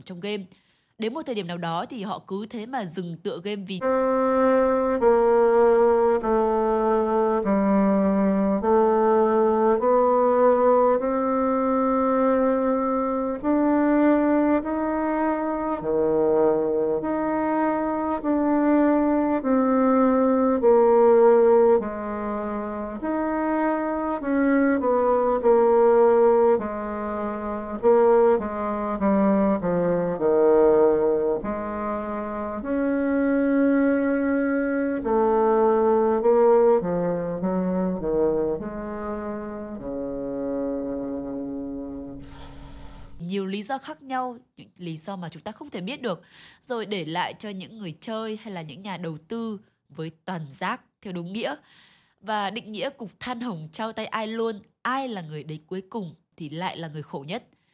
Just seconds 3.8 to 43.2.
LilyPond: \new Staff \with { instrumentName = "bassoon" } { \time 4/4 \tempo 4 = 50 c'4 ais4 a4 g4 | a4 b4 c'2 | d'4 dis'4 dis4 dis'4 | d'4 c'4 ais4 gis4 |
dis'4 cis'8 b8 ais4 gis4 | ais8 gis8 g8 f8 dis4 gis4 | cis'2 a4 ais8 f8 | fis8 dis8 gis4 cis2 | }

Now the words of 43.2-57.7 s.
nhiều lý do khác nhau, những lý do mà chúng ta không thể biết được, rồi để lại cho những người chơi hay là những nhà đầu tư với toàn giác theo đúng nghĩa. Và định nghĩa cục than hồng trao tay ai luôn, ai là người đến cuối cùng thì lại là người khổ nhất.